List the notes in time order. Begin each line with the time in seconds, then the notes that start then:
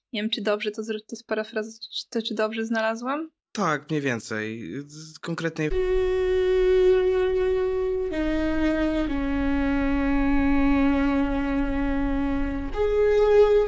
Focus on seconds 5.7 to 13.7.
5.71 F#4
8.11 D#4
9.08 C#4
12.73 G#4